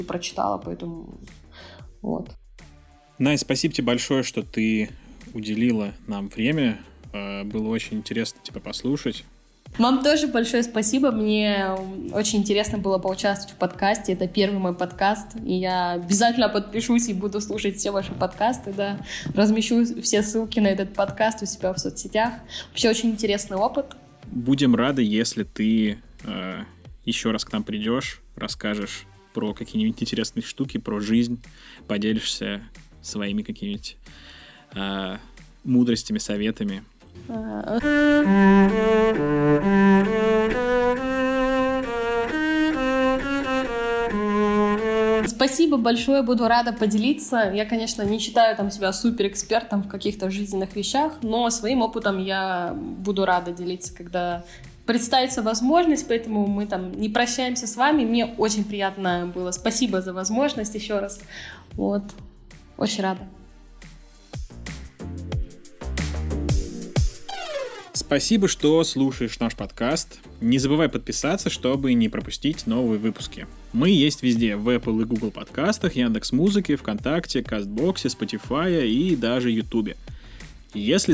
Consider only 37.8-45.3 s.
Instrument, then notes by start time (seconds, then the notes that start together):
cello
37.82 D4
38.24 G3
38.69 A3
39.17 D3
39.61 G3
40.05 A3
40.53 B3
40.97 C4
41.83 A#3
42.30 D#4
42.74 C4
43.22 C#4
43.44 C4
43.65 A#3
44.11 G#3
44.78 A3